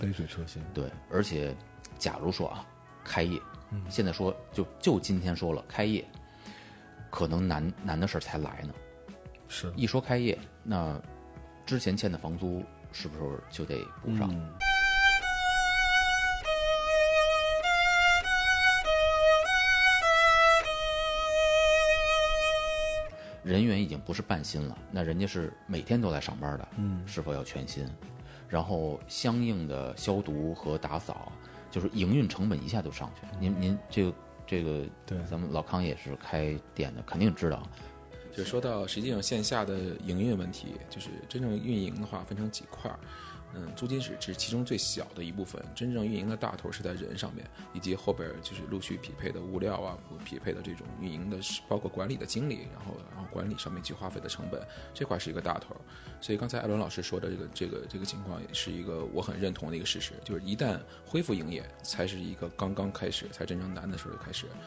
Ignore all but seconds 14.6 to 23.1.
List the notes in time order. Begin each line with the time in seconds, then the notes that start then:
14.60 G5
15.21 F#5
16.44 D#5
17.62 F5
18.23 F#5
18.84 D#5
19.45 F#5
20.01 E5
20.64 D#5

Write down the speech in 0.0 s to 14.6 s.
杯水车薪。对，而且假如说啊，开业，现在说就就今天说了开业，可能难难的事儿才来呢。是一说开业，那之前欠的房租是不是就得补上？